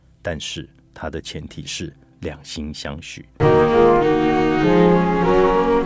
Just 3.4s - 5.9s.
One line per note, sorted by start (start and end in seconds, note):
3.40 4.62 D#3
3.40 3.69 F#3
3.40 4.00 A#3
3.40 3.69 D#4
3.71 4.01 G#3
3.71 4.02 F4
4.01 4.60 A#3
4.01 4.92 D#4
4.01 4.64 F#4
4.60 5.24 F3
4.60 5.21 G#3
4.60 5.22 G#4
4.92 5.84 C#4
5.21 5.52 F#3
5.21 5.85 F#3
5.21 5.83 A#4
5.54 5.85 A#3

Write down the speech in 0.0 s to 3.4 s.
但是，它的前提是两心相许，